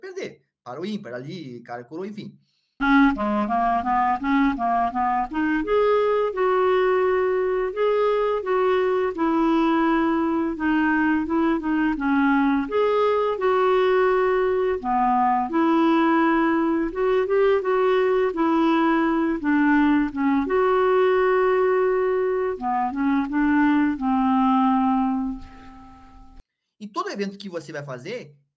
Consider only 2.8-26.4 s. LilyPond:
\new Staff \with { instrumentName = "clarinet" } { \time 4/4 \tempo 4 = 85 cis'8 gis8 ais8 b8 cis'8 ais8 b8 dis'8 | gis'4 fis'2 gis'4 | fis'4 e'2 dis'4 | e'8 dis'8 cis'4 gis'4 fis'4~ |
fis'4 b4 e'2 | fis'8 g'8 fis'4 e'4. d'8~ | d'8 cis'8 fis'2. | b8 cis'8 d'4 c'2 | }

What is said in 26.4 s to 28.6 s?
E todo evento que você vai fazer